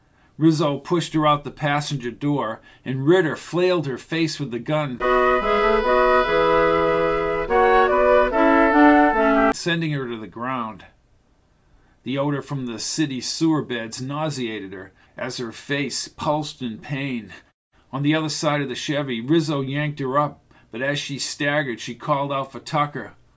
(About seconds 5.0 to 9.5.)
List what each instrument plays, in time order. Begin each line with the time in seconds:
5.00 bassoon B3, clarinet F#4, oboe B4, flute D#5
5.40 bassoon G#3, clarinet G#4, flute E5
5.62 bassoon A3
5.82 bassoon B3, clarinet F#4, flute D#5
6.23 bassoon E3, clarinet G#4, flute E5
7.47 bassoon A#3, clarinet F#4, oboe C#5, flute F#5
7.86 bassoon B3, oboe B4, flute D5
8.31 bassoon C#4, clarinet E4, oboe A4, flute E5
8.71 clarinet D4, bassoon D4, flute F#5
9.13 bassoon A3, clarinet C#4, flute E5
9.34 oboe G4